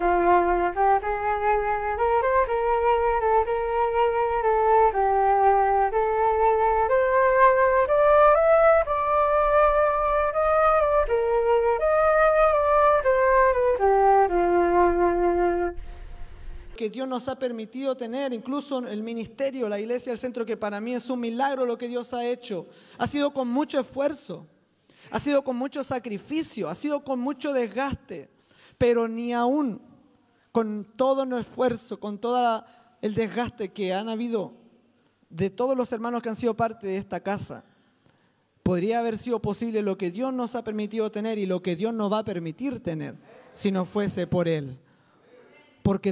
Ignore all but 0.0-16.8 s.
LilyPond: \new Staff \with { instrumentName = "flute" } { \time 4/4 \tempo 4 = 122 f'4. g'8 gis'2 | ais'8 c''8 ais'4. a'8 ais'4~ | ais'4 a'4 g'2 | a'2 c''2 |
d''4 e''4 d''2~ | d''4 dis''4 d''8 ais'4. | dis''4. d''4 c''4 b'8 | g'4 f'2. | }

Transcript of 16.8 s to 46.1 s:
que Dios nos ha permitido tener, incluso el ministerio, la iglesia, el centro, que para mí es un milagro lo que Dios ha hecho, ha sido con mucho esfuerzo, ha sido con mucho sacrificio, ha sido con mucho desgaste pero ni aún con todo nuestro esfuerzo, con todo el desgaste que han habido de todos los hermanos que han sido parte de esta casa, podría haber sido posible lo que Dios nos ha permitido tener y lo que Dios nos va a permitir tener si no fuese por Él. Porque